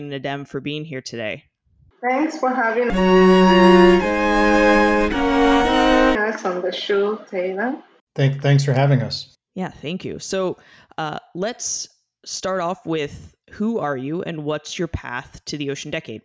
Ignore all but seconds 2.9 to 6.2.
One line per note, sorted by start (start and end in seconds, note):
2.90 3.99 F#3
2.90 3.47 F#4
2.90 4.00 C#5
2.90 4.00 A#5
3.47 4.01 F4
4.00 5.11 G#3
4.00 5.12 D#4
4.00 5.09 C5
4.00 5.09 G#5
5.11 5.65 A#3
5.11 5.64 C#4
5.11 6.15 A#4
5.11 6.15 F#5
5.64 6.15 C4
5.64 6.15 D#4